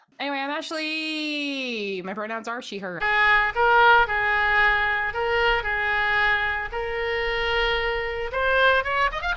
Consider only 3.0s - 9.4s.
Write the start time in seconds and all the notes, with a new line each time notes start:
3.00 G#4
3.55 A#4
4.07 G#4
5.13 A#4
5.63 G#4
6.71 A#4
8.31 C5
8.83 C#5
9.11 D#5
9.21 F5